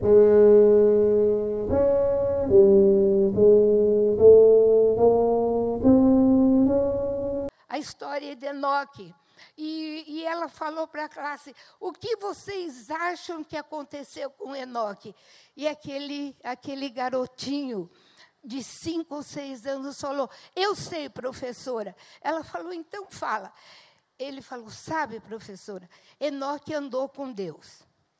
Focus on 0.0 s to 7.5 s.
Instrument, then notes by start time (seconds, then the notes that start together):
tuba
0.02 G#3
1.70 C#4
2.49 G3
3.34 G#3
4.18 A3
4.97 A#3
5.83 C4
6.66 C#4